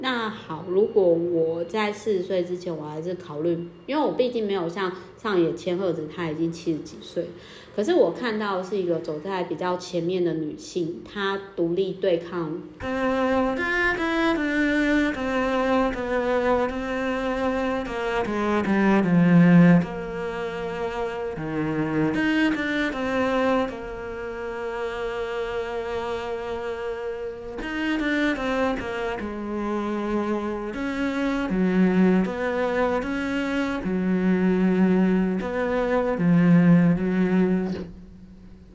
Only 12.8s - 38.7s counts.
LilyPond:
\new Staff \with { instrumentName = "cello" } { \time 4/4 \tempo 4 = 77 c'4 f'8 e'8 d'4 c'4 | b4 c'4. ais8 gis8 g8 | f4 ais2 dis4 | dis'8 d'8 c'4 ais2~ |
ais2. dis'8 d'8 | c'8 ais8 gis2 cis'4 | fis4 b4 cis'4 fis4~ | fis4 b4 f4 fis4 | }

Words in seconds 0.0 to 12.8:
那好，如果我在四十岁之前，我还是考虑，因为我毕竟没有像上野千鹤子，她已经七十几岁。可是我看到是一个走在比较前面的女性，她独立对抗